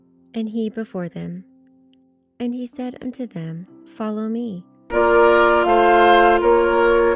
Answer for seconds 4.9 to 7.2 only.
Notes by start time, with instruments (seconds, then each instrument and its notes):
4.90 bassoon A#3, clarinet F4, oboe A#4, flute D5
5.63 bassoon A3, oboe C5, flute F5
6.40 bassoon A#3, oboe A#4, flute C#5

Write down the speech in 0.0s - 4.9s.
and he before them. And he said unto them, Follow me,